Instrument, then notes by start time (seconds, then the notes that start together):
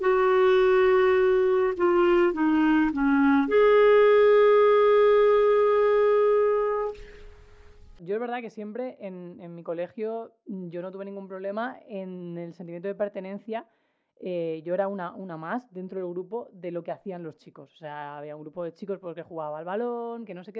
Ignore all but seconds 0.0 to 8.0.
clarinet
0.00 F#4
1.77 F4
2.33 D#4
2.92 C#4
3.47 G#4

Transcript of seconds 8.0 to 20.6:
Yo es verdad que siempre en, en mi colegio yo no tuve ningún problema en el sentimiento de pertenencia. Eh, yo era una, una más dentro del grupo de lo que hacían los chicos. O sea, había un grupo de chicos porque jugaba al balón, que no sé qué,